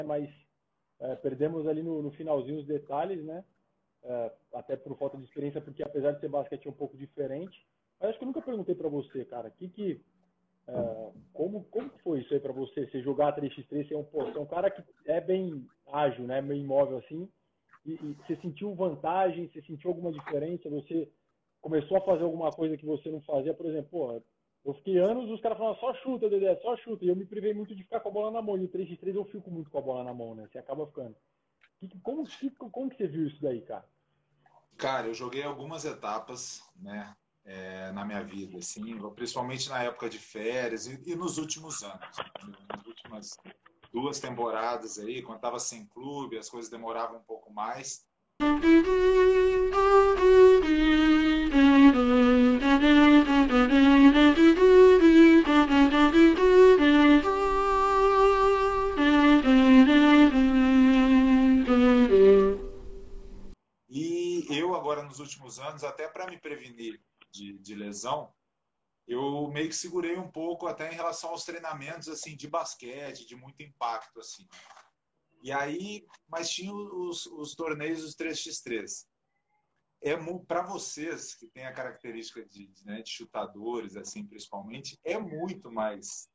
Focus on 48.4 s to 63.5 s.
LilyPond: \new Staff \with { instrumentName = "viola" } { \time 4/4 \tempo 4 = 136 d'8 e'8 fis'2 g'4 | fis'4 dis'2 cis'4 | b4. cis'8 d'4 cis'8 b8 | cis'4 d'8 e'8 fis'4 e'4 |
d'8 cis'8 d'8 e'8 fis'4 d'4 | g'1 | d'4 c'4 d'4 c'4~ | c'2 b4 g4 | }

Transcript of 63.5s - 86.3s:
E eu agora nos últimos anos, até para me prevenir de, de lesão, eu meio que segurei um pouco até em relação aos treinamentos assim de basquete, de muito impacto assim. E aí, mas tinha os, os torneios dos 3x3. É para vocês que têm a característica de, né, de chutadores assim, principalmente, é muito mais